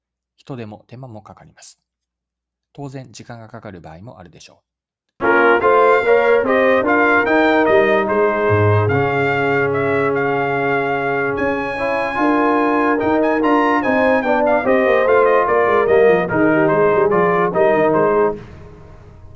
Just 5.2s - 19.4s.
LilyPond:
<<
  \new Staff \with { instrumentName = "trumpet" } { \time 4/4 \tempo 4 = 146 ais'4 f''2 dis''4 | f''4 g''4 dis''4 c''4~ | c''4 f''2 e''4 | f''2. gis''4~ |
gis''2. g''8 gis''8 | ais''4 gis''4 g''8 f''8 dis''4 | f''8 dis''8 d''4 dis''4 ais'4 | c''4 d''4 dis''4 c''4 | }
  \new Staff \with { instrumentName = "horn" } { \time 4/4 f'4 c''4 cis''4 c''4 | ais'2. gis'4~ | gis'1~ | gis'1 |
cis''4 ais'2.~ | ais'4 c''4 d''4 c''4~ | c''4 ais'2 gis'8 g'8 | gis'2 ais'4. gis'8 | }
  \new Staff \with { instrumentName = "trombone" } { \time 4/4 cis'4 f'4 ais'4 g'4 | f'4 dis'2.~ | dis'4 cis'2.~ | cis'1 |
e'4 f'2 dis'4 | f'4 dis'4 d'4 g'4 | f'2 ais4 dis'4~ | dis'4 f'4 dis'2 | }
  \new Staff \with { instrumentName = "tuba" } { \time 4/4 ais4 a4 ais4 c'4 | d'4 dis'4 g4 gis4 | gis,4 cis2.~ | cis2. cis'4~ |
cis'4 d'2 dis'4 | d'4 c'4 b4 c'8 ais8 | a4 ais8 gis8 g8 f8 dis4 | gis8 g8 f4 g8 dis8 gis4 | }
>>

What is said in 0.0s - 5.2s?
人手も手間もかかります。当然時間がかかる場合もあるでしょう。